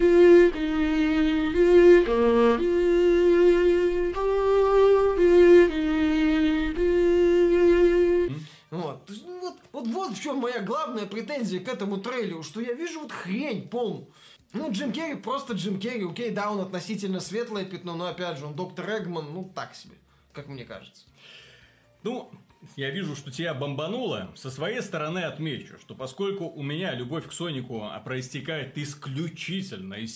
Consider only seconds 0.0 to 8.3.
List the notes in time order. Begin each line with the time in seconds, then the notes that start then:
0.00 F4
0.54 D#4
1.54 F4
2.06 A#3
2.58 F4
4.14 G4
5.17 F4
5.69 D#4
6.76 F4